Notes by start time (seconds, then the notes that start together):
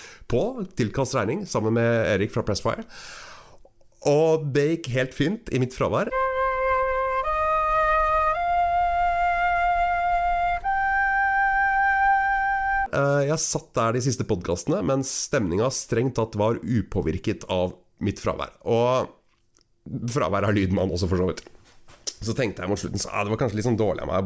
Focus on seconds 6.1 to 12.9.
6.11 C5
7.23 D#5
8.33 F5
10.62 G5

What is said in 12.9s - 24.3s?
Eh, jeg satt der de siste podkastene, men stemninga strengt tatt var upåvirket av mitt fravær. Og fravær av lydmann også, for så vidt. Så tenkte jeg mot slutten så, ah, det var kanskje litt sånn dårlig av meg